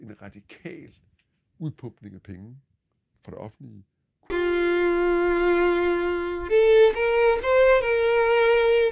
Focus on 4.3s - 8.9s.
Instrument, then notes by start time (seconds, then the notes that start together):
violin
4.30 F4
6.49 A4
6.95 A#4
7.42 C5
7.81 A#4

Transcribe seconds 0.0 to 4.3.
en radikal udpumpning af penge fra det offentlige